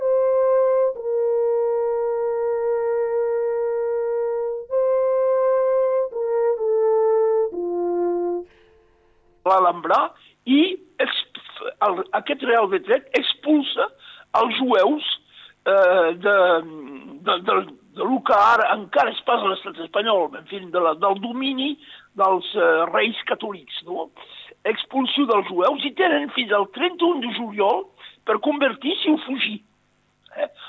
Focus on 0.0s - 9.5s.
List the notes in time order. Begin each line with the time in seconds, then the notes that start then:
0.00 C5
0.95 A#4
4.69 C5
6.12 A#4
6.57 A4
7.52 F4